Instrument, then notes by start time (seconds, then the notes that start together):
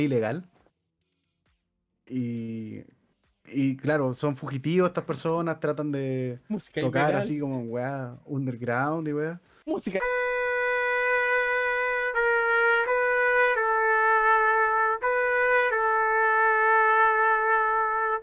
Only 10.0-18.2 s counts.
trumpet
10.00 B4
12.14 A#4
12.86 B4
13.56 A4
15.02 B4
15.71 A4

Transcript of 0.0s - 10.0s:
ilegal y y claro, son fugitivos estas personas, tratan de Música tocar ilegal. así como weá, underground y weá. Música